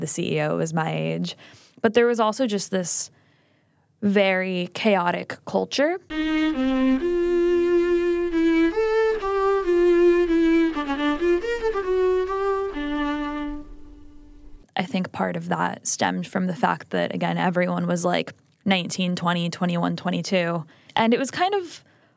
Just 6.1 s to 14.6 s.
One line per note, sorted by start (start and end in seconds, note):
6.10 6.53 D#4
6.53 6.97 C4
7.00 8.32 F4
8.32 8.72 E4
8.72 9.16 A4
9.21 9.64 G4
9.64 10.27 F4
10.27 10.71 E4
10.74 10.85 D4
10.86 10.96 C#4
10.96 11.18 D4
11.19 11.41 F4
11.42 11.61 A#4
11.61 11.72 A4
11.73 11.83 G4
11.83 12.26 F#4
12.26 12.71 G4
12.74 13.62 D4